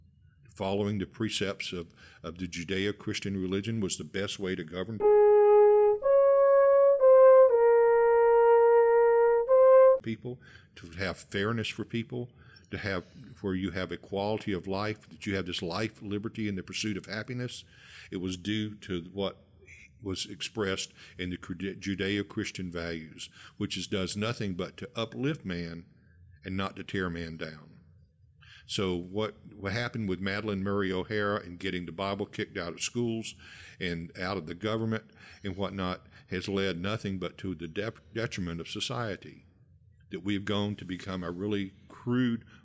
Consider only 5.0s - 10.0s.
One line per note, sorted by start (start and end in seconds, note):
5.00 5.99 G#4
6.01 6.99 C#5
6.99 7.49 C5
7.49 9.47 A#4
9.47 9.97 C5